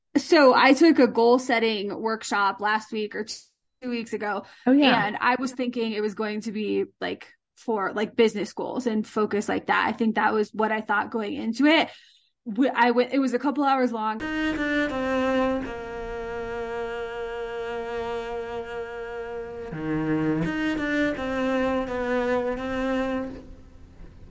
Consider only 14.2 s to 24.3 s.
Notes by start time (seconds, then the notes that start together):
14.20 D#4
14.56 D4
14.89 C4
15.65 A#3
19.72 D#3
20.45 D#4
20.78 D4
21.17 C4
21.87 B3
22.57 C4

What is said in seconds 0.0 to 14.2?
so I took a goal setting workshop last week or two weeks ago. Oh yeah. And I was thinking it was going to be like for like business goals and focus like that. I think that was what I thought going into it. I went, it was a couple hours long.